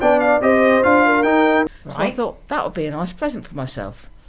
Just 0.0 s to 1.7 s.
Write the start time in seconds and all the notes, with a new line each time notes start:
0.00 B3 D4 D5 G5
0.19 F5
0.40 C4 G4 C5 D#5
0.82 D4 F4 F5
1.05 A#4
1.22 D#4 G5